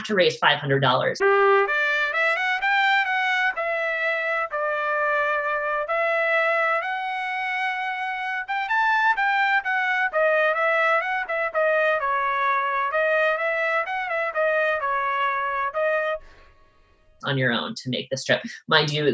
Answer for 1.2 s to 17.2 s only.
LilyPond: \new Staff \with { instrumentName = "trumpet" } { \time 4/4 \tempo 4 = 128 g'4 d''4 e''8 fis''8 g''4 | fis''4 e''2 d''4~ | d''2 e''2 | fis''2.~ fis''8 g''8 |
a''4 g''4 fis''4 dis''4 | e''4 fis''8 e''8 dis''4 cis''4~ | cis''4 dis''4 e''4 fis''8 e''8 | dis''4 cis''2 dis''4 | }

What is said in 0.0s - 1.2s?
to raise $500